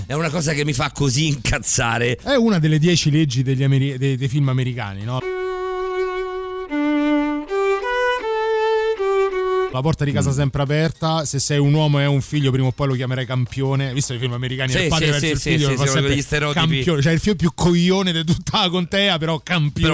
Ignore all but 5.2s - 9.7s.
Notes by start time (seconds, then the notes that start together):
5.21 F#4
6.69 D4
7.48 G4
7.82 B4
8.21 A4
8.97 G4
9.32 F#4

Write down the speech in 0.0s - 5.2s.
È una cosa che mi fa così incazzare. È una delle dieci leggi degli ameri- dei, dei film americani, no?